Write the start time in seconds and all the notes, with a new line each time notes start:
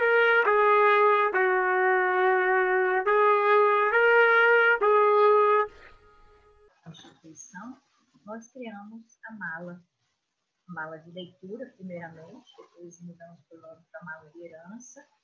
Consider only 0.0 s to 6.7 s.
0.00 A#4
0.45 G#4
1.33 F#4
3.06 G#4
3.91 A#4
4.81 G#4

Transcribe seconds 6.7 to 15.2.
instituição, nós criamos a mala mala de leitura, primeiramente, depois mudamos para nome para mala de herança.